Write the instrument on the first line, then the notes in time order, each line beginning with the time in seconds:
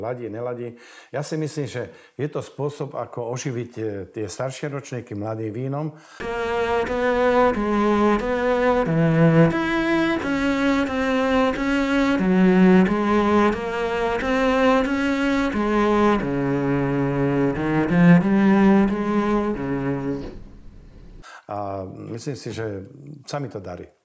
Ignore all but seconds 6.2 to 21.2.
cello
6.20 A#3
6.87 B3
7.54 G#3
8.19 B3
8.86 E3
9.51 E4
10.22 C#4
10.87 C4
11.56 C#4
12.19 F#3
12.88 G#3
13.53 A#3
14.21 C4
14.85 C#4
15.53 G#3
16.21 C#3
17.55 D#3
17.89 F3
18.21 G3
18.88 G#3
19.54 C#3